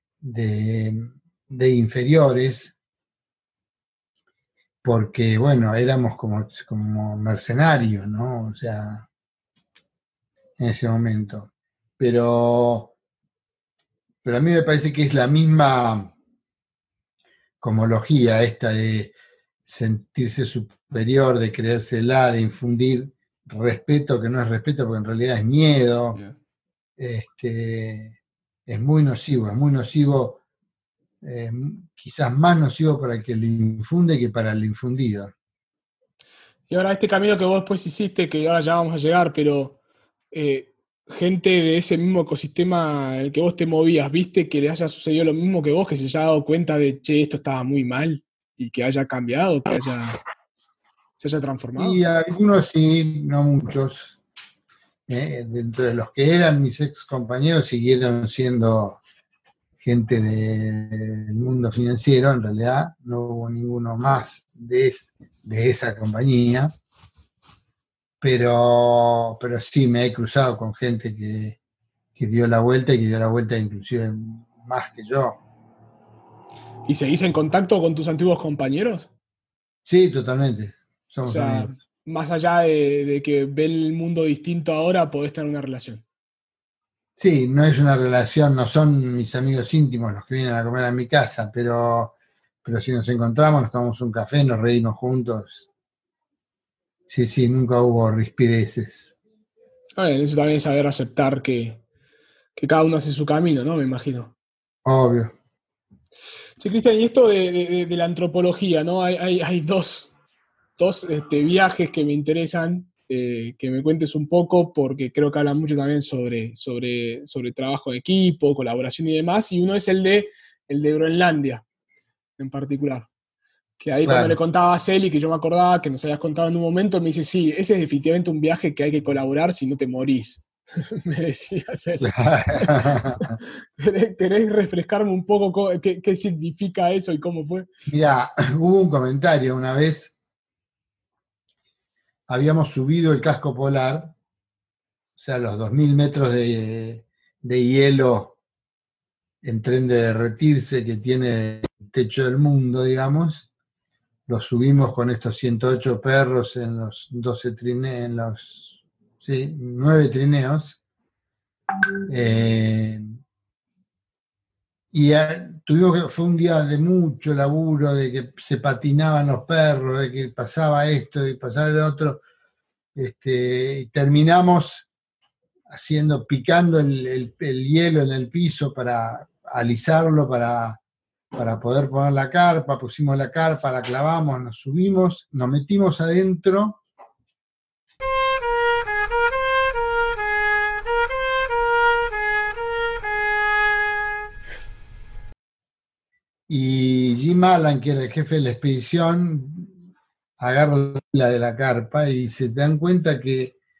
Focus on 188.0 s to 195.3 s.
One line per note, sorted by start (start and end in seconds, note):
188.00 188.41 C5
188.41 188.84 A#4
188.85 189.07 G#4
189.10 189.31 A#4
189.31 189.74 C5
189.74 190.16 A#4
190.16 190.81 G#4
190.85 191.07 A#4
191.09 191.48 C5
191.48 192.11 A#4
192.11 192.54 G#4
192.56 192.99 A#4
193.02 194.33 G#4